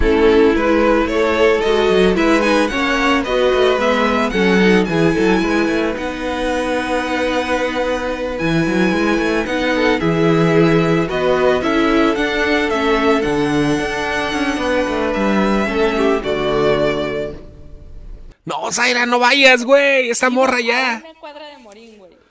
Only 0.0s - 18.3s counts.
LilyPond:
<<
  \new Staff \with { instrumentName = "violin" } { \time 4/4 \tempo 4 = 111 a'4 b'4 cis''4 dis''4 | e''8 gis''8 fis''4 dis''4 e''4 | fis''4 gis''2 fis''4~ | fis''2.~ fis''8 gis''8~ |
gis''4. fis''4 e''4.~ | e''8 dis''4 e''4 fis''4 e''8~ | e''8 fis''2.~ fis''8 | e''2 d''2 | }
  \new Staff \with { instrumentName = "violin" } { \time 4/4 e'2 a'2 | b'4 cis''4 b'2 | a'4 gis'8 a'8 b'2~ | b'1~ |
b'2 a'8 gis'4.~ | gis'8 b'4 a'2~ a'8~ | a'2. b'4~ | b'4 a'8 g'8 fis'2 | }
  \new Staff \with { instrumentName = "viola" } { \time 4/4 cis'4 e'2 fis'4 | e'8 dis'8 cis'4 fis'4 b4 | cis'8 dis'8 e'2 dis'4~ | dis'2.~ dis'8 e'8~ |
e'4. dis'4 e'4.~ | e'8 fis'4 e'4 d'4 cis'8~ | cis'8 d'2.~ d'8~ | d'4 cis'4 a2 | }
  \new Staff \with { instrumentName = "cello" } { \time 4/4 a4 gis4 a4 gis8 fis8 | gis4 ais4 b8 a8 gis4 | fis4 e8 fis8 gis8 a8 b4~ | b2.~ b8 e8 |
fis8 gis8 a8 b4 e4.~ | e8 b4 cis'4 d'4 a8~ | a8 d4 d'4 cis'8 b8 a8 | g4 a4 d2 | }
>>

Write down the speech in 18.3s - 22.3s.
No, Zaira, no vayas, güey. Esa morra Vivo A ya. una cuadra de Morín, güey.